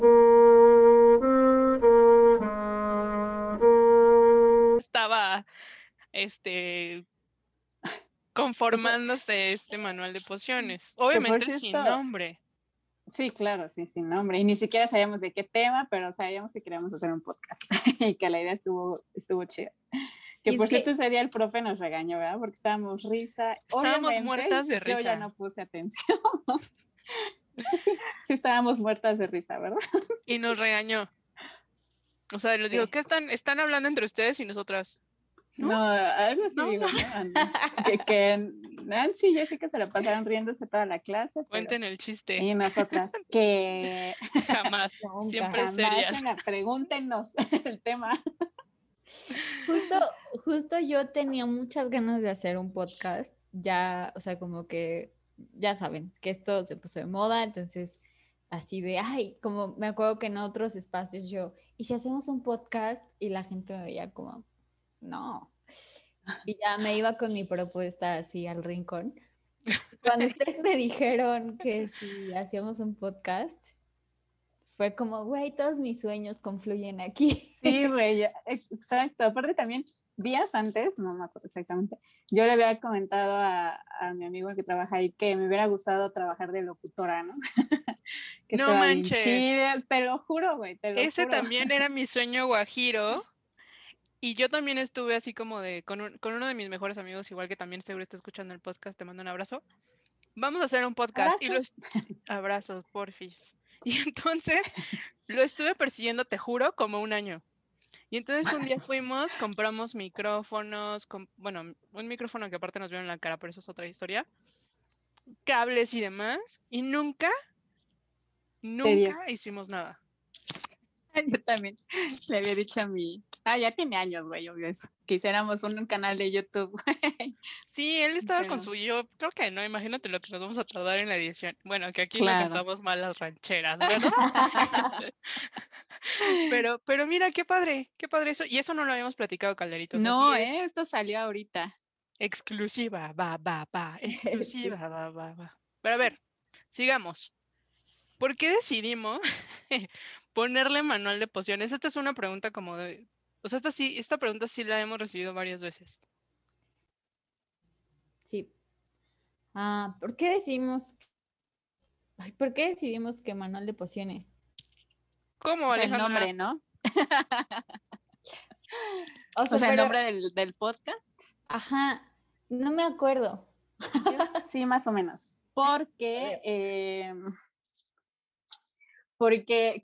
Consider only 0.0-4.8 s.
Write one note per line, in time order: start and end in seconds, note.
0.00 1.19 A#3
1.19 1.79 C4
1.81 2.38 A#3
2.38 3.58 G#3
3.59 4.79 A#3